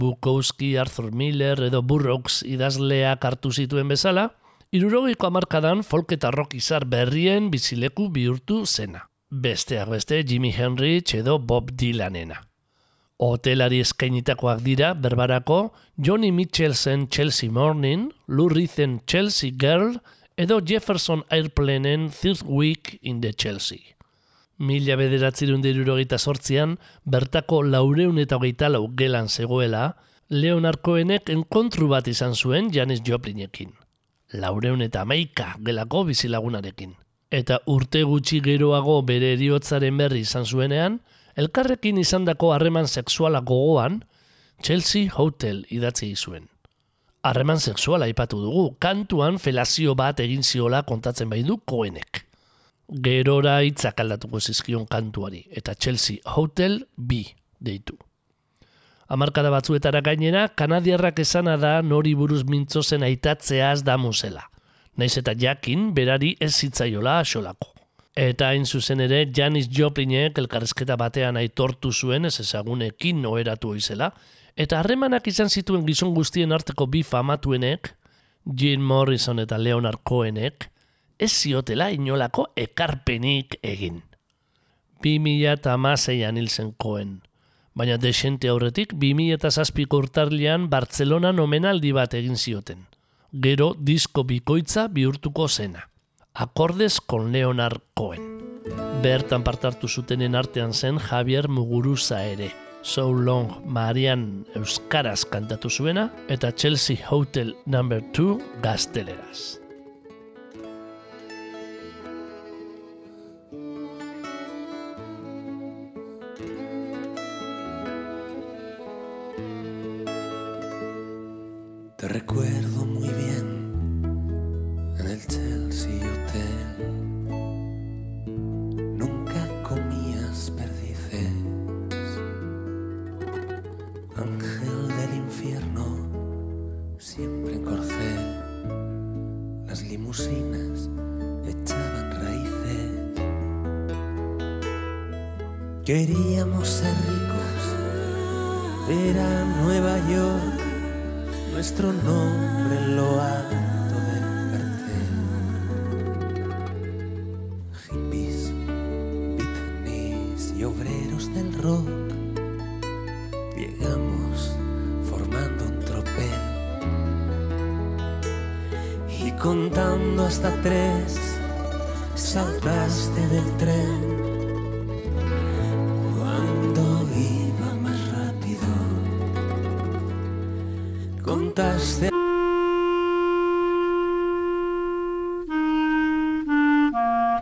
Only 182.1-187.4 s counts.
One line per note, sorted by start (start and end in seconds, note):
182.10 185.47 F4
185.47 186.44 D#4
186.45 186.92 D4
186.92 187.40 A#3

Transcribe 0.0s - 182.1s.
Bukowski, Arthur Miller edo Burroughs idazleak hartu zituen bezala, Irurogeiko amarkadan folk eta rock izar berrien bizileku bihurtu zena. Besteak beste Jimi Hendrix edo Bob Dylanena. Hotelari eskainitakoak dira berbarako Johnny Mitchellsen Chelsea Morning, Lou Reeden Chelsea Girl edo Jefferson Airplaneen Third Week in the Chelsea. Mila bederatzirun dirurogeita sortzian, bertako laureun eta hogeita lau gelan zegoela, Leonard Cohenek enkontru bat izan zuen Janis Joplinekin. Laureun eta amaika gelako bizilagunarekin. Eta urte gutxi geroago bere eriotzaren berri izan zuenean, elkarrekin izandako harreman sexuala gogoan, Chelsea Hotel idatzi zuen. Harreman sexuala aipatu dugu, kantuan felazio bat egin ziola kontatzen bai du Cohenek. Gerora hitzak aldatuko zizkion kantuari, eta Chelsea Hotel B deitu. Amarkada batzuetara gainera, kanadiarrak esana da nori buruz mintzozen aitatzeaz da musela. Naiz eta jakin, berari ez zitzaiola asolako. Eta hain zuzen ere, Janis Joplinek elkarrezketa batean aitortu zuen ez ezagunekin noeratu oizela, eta harremanak izan zituen gizon guztien arteko bi famatuenek, Jim Morrison eta Leonard Cohenek, ez ziotela inolako ekarpenik egin. 2006an hil zen Cohen, baina desente aurretik 2007ko urtarlian Bartzelonan omenaldi bat egin zioten. Gero disko bikoitza bihurtuko zena. Akordes con Leonard Cohen. Bertan partartu zutenen artean zen Javier Muguruza ere. So Long Marian Euskaraz kantatu zuena eta Chelsea Hotel No. 2 gazteleraz. Recuerdo muy bien en el Chelsea Hotel. Nunca comías perdices, ángel del infierno, siempre en corcel. Las limusinas echaban raíces. Queríamos ser ricos, era Nueva York nuestro nombre en lo alto del cartel. Hippies, beatniks y obreros del rock, llegamos formando un tropel. Y contando hasta tres, saltaste del tren. Contaste